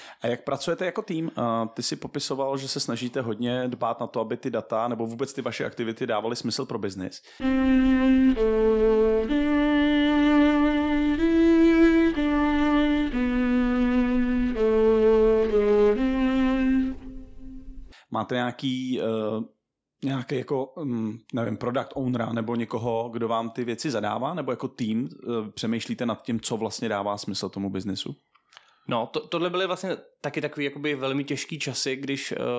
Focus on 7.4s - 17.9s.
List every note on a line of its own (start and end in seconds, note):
7.40 8.35 C4
8.36 9.29 A3
9.29 11.18 D4
11.18 12.13 E4
12.15 13.11 D4
13.12 14.55 B3
14.55 15.50 A3
15.50 15.96 G#3
15.96 16.92 C4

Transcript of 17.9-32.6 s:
Máte nějaký uh, nějaký jako, um, nevím, product ownera nebo někoho, kdo vám ty věci zadává, nebo jako tým uh, přemýšlíte nad tím, co vlastně dává smysl tomu biznisu? No, to, tohle byly vlastně taky takový jakoby velmi těžký časy, když uh,